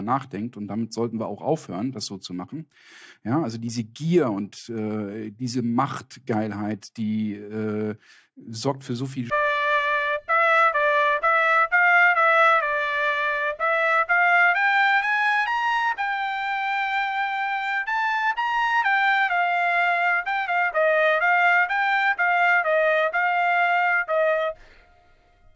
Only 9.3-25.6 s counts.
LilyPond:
\new Staff \with { instrumentName = "trumpet" } { \time 4/4 \tempo 4 = 126 d''2 e''4 d''4 | e''4 f''4 e''4 d''4~ | d''4 e''4 f''4 g''4 | gis''4 ais''4 g''2~ |
g''2 a''4 ais''4 | g''4 f''2 g''8 f''8 | dis''4 f''4 g''4 f''4 | dis''4 f''2 dis''4 | }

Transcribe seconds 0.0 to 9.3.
nachdenkt. Und damit sollten wir auch aufhören, das so zu machen. Ja, also diese Gier und äh, diese Machtgeilheit, die äh, sorgt für so viel